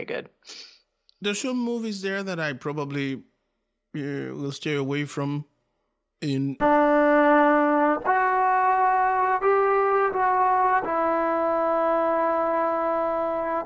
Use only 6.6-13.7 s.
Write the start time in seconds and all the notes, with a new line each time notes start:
6.60 D4
8.06 F#4
9.41 G4
10.12 F#4
10.84 E4